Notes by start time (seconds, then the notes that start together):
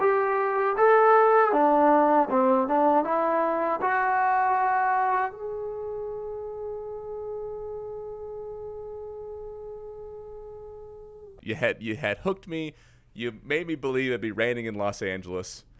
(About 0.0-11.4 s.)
0.00 G4
0.77 A4
1.52 D4
2.30 C4
2.68 D4
3.04 E4
3.81 F#4
5.31 G#4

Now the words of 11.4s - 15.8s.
You had you had hooked me. You made me believe it'd be raining in Los Angeles